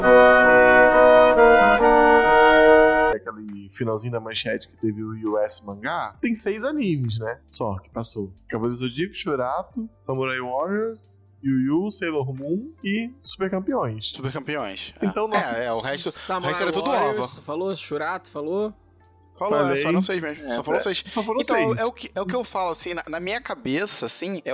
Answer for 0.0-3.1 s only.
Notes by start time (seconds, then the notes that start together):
0.00 B2 B3 F#4 D#5
0.43 D#4 B4
0.89 B3 D#5
1.34 A#3 B4 F5
1.60 G#3
1.77 A#3 D4 A#4 F#5
2.23 D#3 D#4